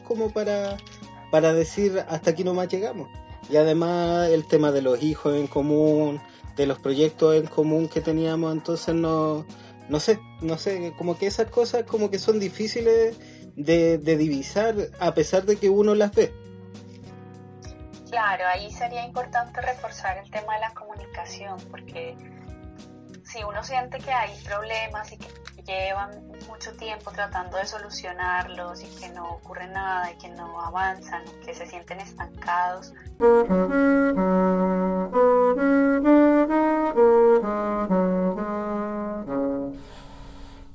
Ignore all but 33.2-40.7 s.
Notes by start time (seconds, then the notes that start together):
33.20 A#3
33.48 F#3
33.67 C#4
34.15 F#3
35.12 B3
35.55 C#4
36.02 D4
36.48 D#4
36.94 A#3
37.41 G#3
37.88 F#3
38.34 G#3
39.25 C#3